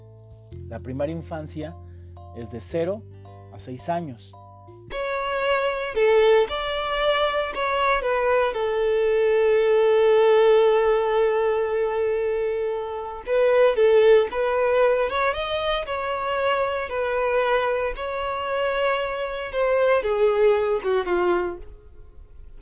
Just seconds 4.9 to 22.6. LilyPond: \new Staff \with { instrumentName = "violin" } { \time 4/4 \tempo 4 = 115 cis''2 a'4 d''4~ | d''4 cis''4 b'4 a'4~ | a'1~ | a'1 |
b'4 a'4 b'4. cis''8 | dis''4 cis''2 b'4~ | b'4 cis''2. | c''4 gis'4. fis'8 f'4 | }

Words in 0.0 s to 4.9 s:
La primera infancia es de 0 a 6 años.